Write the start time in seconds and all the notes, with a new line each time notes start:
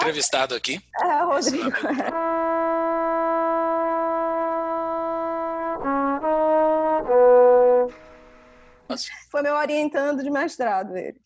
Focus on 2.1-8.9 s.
2.10 E4
5.82 C#4
6.21 D#4
7.06 B3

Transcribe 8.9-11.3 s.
foi meu orientando de mestrado ele.